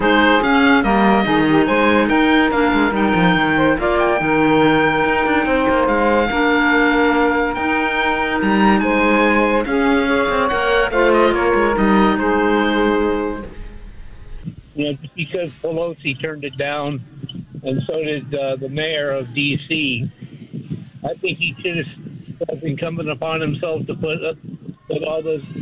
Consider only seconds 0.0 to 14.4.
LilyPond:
<<
  \new Staff \with { instrumentName = "oboe" } { \time 4/4 \tempo 4 = 143 c''4 f''4 dis''2 | gis''4 g''4 f''4 g''4~ | g''4 f''8 g''2~ g''8~ | g''2 f''2~ |
f''2 g''2 | ais''4 gis''2 f''4~ | f''4 fis''4 f''8 dis''8 cis''4 | dis''4 c''2. | }
  \new Staff \with { instrumentName = "saxophone" } { \time 4/4 gis'2 ais'4 gis'8 g'8 | c''4 ais'2.~ | ais'8 c''8 d''4 ais'2~ | ais'4 c''2 ais'4~ |
ais'1~ | ais'4 c''2 gis'4 | cis''2 c''4 ais'4~ | ais'4 gis'2. | }
  \new Staff \with { instrumentName = "clarinet" } { \time 4/4 dis'4 cis'4 ais4 dis'4~ | dis'2 d'4 dis'4~ | dis'4 f'4 dis'2~ | dis'2. d'4~ |
d'2 dis'2~ | dis'2. cis'4 | gis'4 ais'4 f'2 | dis'1 | }
  \new Staff \with { instrumentName = "cello" } { \time 4/4 gis4 cis'4 g4 dis4 | gis4 dis'4 ais8 gis8 g8 f8 | dis4 ais4 dis2 | dis'8 d'8 c'8 ais8 gis4 ais4~ |
ais2 dis'2 | g4 gis2 cis'4~ | cis'8 c'8 ais4 a4 ais8 gis8 | g4 gis2. | }
>>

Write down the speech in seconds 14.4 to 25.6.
You know, because Pelosi turned it down, and so did uh, the mayor of D.C. I think he should have incumbent upon himself to put up, put all those